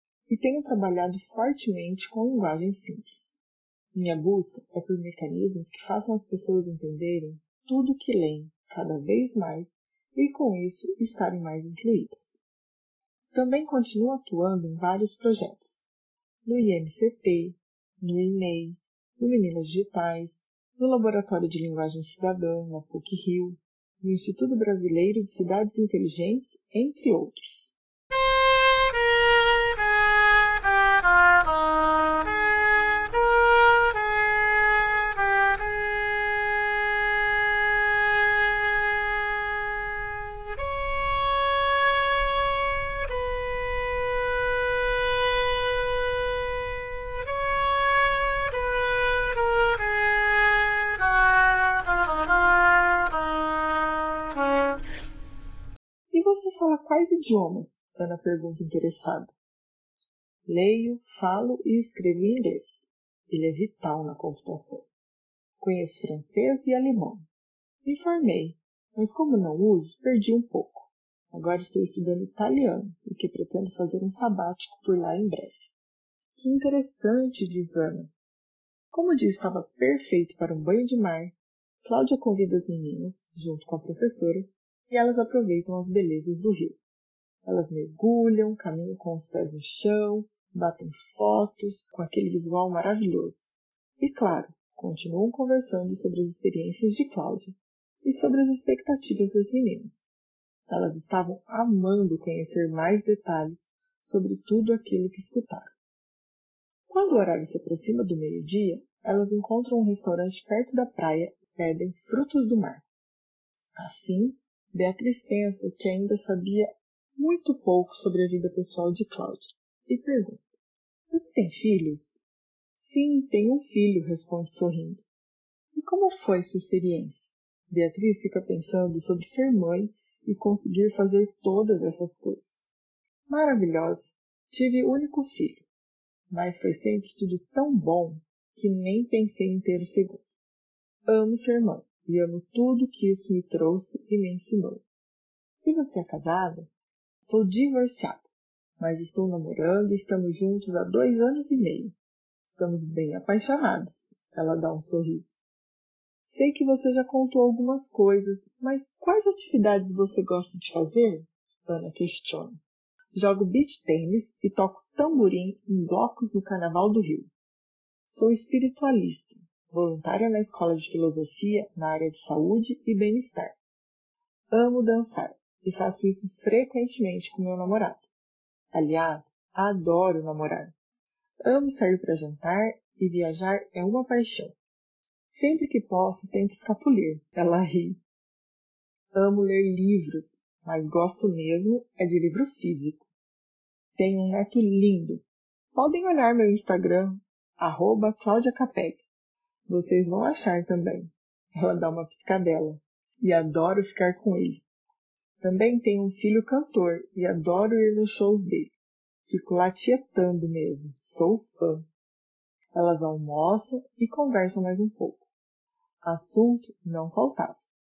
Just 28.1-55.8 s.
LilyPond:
\new Staff \with { instrumentName = "oboe" } { \time 4/4 \tempo 4 = 72 c''4 ais'4 gis'4 g'8 f'8 | dis'4 gis'4 ais'4 gis'4~ | gis'8 g'8 gis'2.~ | gis'2. cis''4~ |
cis''2 b'2~ | b'2. cis''4~ | cis''8 b'4 ais'8 gis'4. fis'8~ | fis'8 f'16 dis'16 f'4 dis'4. cis'8 | }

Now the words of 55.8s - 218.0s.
E você fala quais idiomas? Ana pergunta interessada. Leio, falo e escrevo em inglês. Ele é vital na computação. Conheço francês e alemão. Me formei, mas como não uso, perdi um pouco. Agora estou estudando italiano, porque pretendo fazer um sabático por lá em breve. Que interessante, diz Ana. Como o dia estava perfeito para um banho de mar, Cláudia convida as meninas, junto com a professora, e elas aproveitam as belezas do rio. Elas mergulham, caminham com os pés no chão, batem fotos com aquele visual maravilhoso. E claro, continuam conversando sobre as experiências de Cláudia e sobre as expectativas das meninas. Elas estavam amando conhecer mais detalhes sobre tudo aquilo que escutaram. Quando o horário se aproxima do meio-dia, elas encontram um restaurante perto da praia e pedem frutos do mar. Assim, Beatriz pensa que ainda sabia muito pouco sobre a vida pessoal de Cláudia e pergunta: Você tem filhos? Sim, tenho um filho, responde sorrindo. E como foi sua experiência? Beatriz fica pensando sobre ser mãe e conseguir fazer todas essas coisas. Maravilhosa! Tive único filho mas foi sempre tudo tão bom que nem pensei em ter o segundo. Amo ser mãe e amo tudo que isso me trouxe e me ensinou. E você é casada? Sou divorciada, mas estou namorando e estamos juntos há dois anos e meio. Estamos bem apaixonados. Ela dá um sorriso. Sei que você já contou algumas coisas, mas quais atividades você gosta de fazer? Ana questiona. Jogo beach tênis e toco tamborim em blocos no Carnaval do Rio. Sou espiritualista, voluntária na Escola de Filosofia na área de saúde e bem-estar. Amo dançar e faço isso frequentemente com meu namorado. Aliás, adoro namorar. Amo sair para jantar e viajar é uma paixão. Sempre que posso, tento escapulir. Ela ri. Amo ler livros, mas gosto mesmo é de livro físico. Tenho um neto lindo. Podem olhar meu Instagram, arroba. Vocês vão achar também. Ela dá uma piscadela. E adoro ficar com ele. Também tenho um filho cantor e adoro ir nos shows dele. Fico lá tietando mesmo. Sou fã. Elas almoçam e conversam mais um pouco. Assunto não faltava.